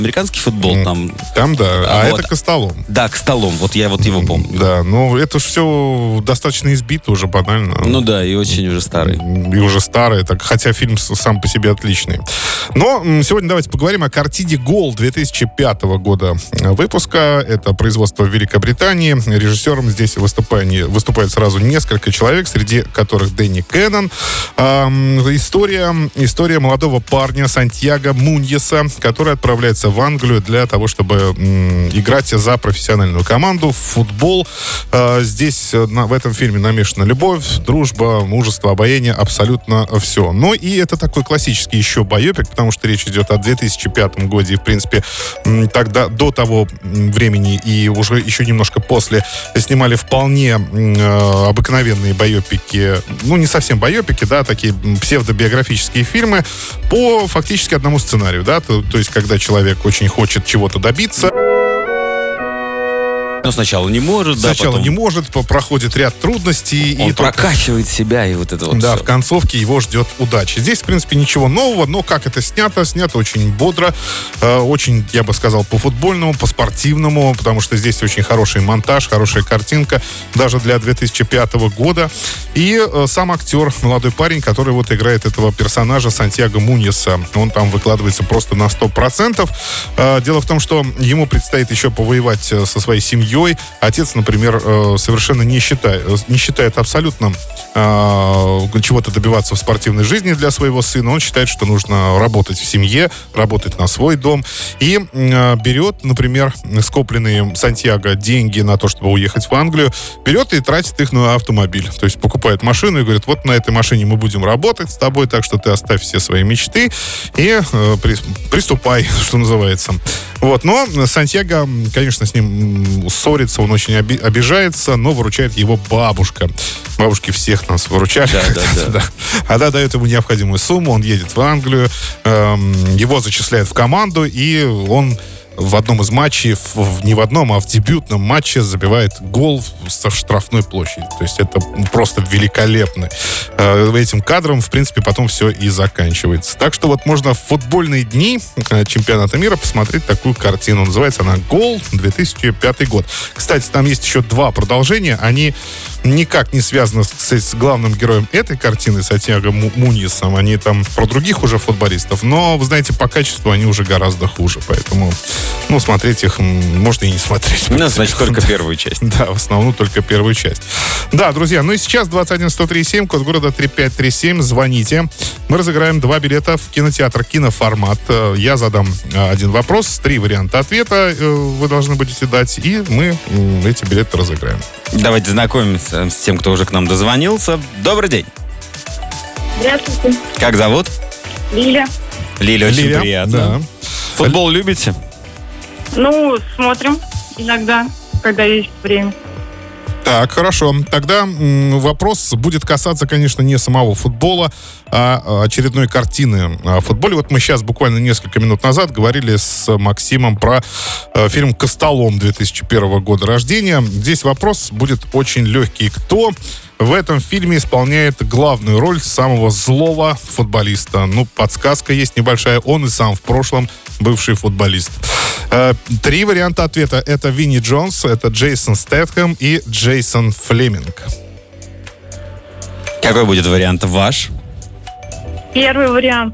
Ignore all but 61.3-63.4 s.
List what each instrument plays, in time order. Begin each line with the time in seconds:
61.30 tuba G#3, trombone B3, horn B4, trumpet E5
61.84 tuba A#3, trombone F#4, horn C#5, trumpet F#5
62.37 tuba B3, horn B4, trumpet D#5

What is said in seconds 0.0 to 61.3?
американский футбол. Там, там да, а, а вот. это Костолом. Да, Костолом, вот я вот его помню. Да, но это же все достаточно избито уже банально. Ну да, и очень уже старый. И уже старый, так, хотя фильм сам по себе отличный. Но сегодня давайте поговорим о картине «Гол» 2005 года выпуска. Это производство Великобритании. Режиссером здесь выступает, выступает сразу несколько человек, среди которых Дэнни Кеннон. Эм, история, история молодого парня Сантьяго Муньеса, который отправляется в Англию для того, чтобы м, играть за профессиональную команду в футбол. Э, здесь на, в этом фильме намешана любовь, дружба, мужество, обаяние, абсолютно все. Но и это такой классический еще боепик, потому что речь идет о 2005 годе, и, в принципе, тогда, до того времени и уже еще немножко после снимали вполне э, обыкновенные байопики, ну, не совсем байопики, да, такие псевдобиографические фильмы по фактически одному сценарию, да, то, то есть, когда человек очень хочет чего-то добиться.